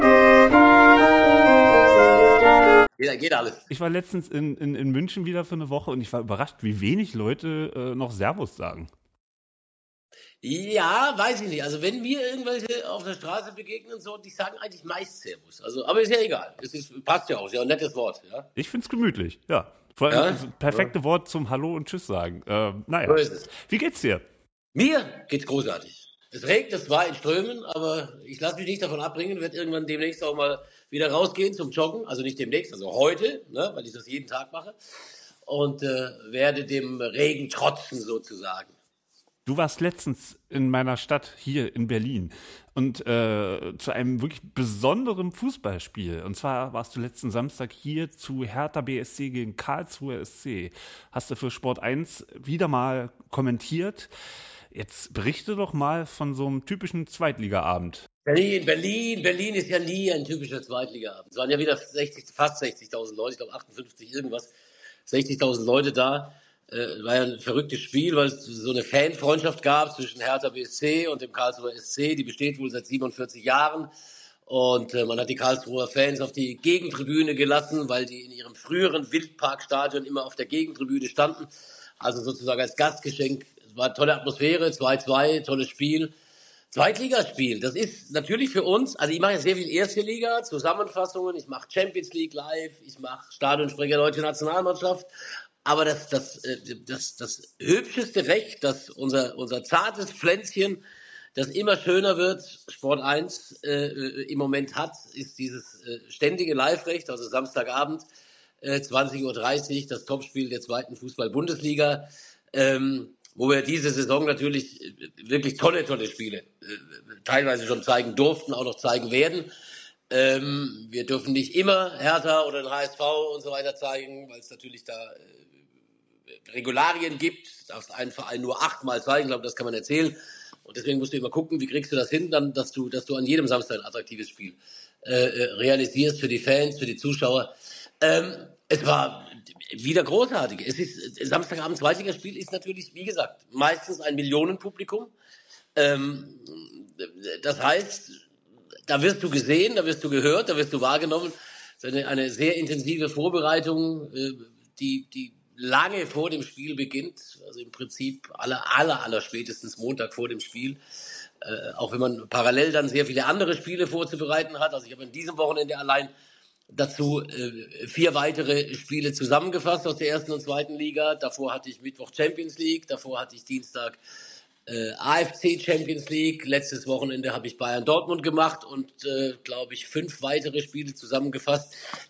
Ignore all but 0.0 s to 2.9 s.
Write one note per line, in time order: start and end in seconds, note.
0.00 0.49 C4
0.00 0.48 G4
0.00 0.50 C5
0.00 0.48 D#5
0.50 0.97 D4
0.50 0.99 F4
0.50 1.44 A#4
0.50 0.96 F5
0.96 1.22 D#4
0.96 2.42 D#4
0.96 1.92 G5
1.23 1.46 D4
1.44 1.70 C4
1.44 2.38 C5
1.71 1.93 A#3
1.93 2.16 G#3
1.93 2.87 F5
2.16 2.39 A3
2.38 2.86 A#3
2.38 2.87 D4
2.38 2.62 A#4
2.64 2.87 G#4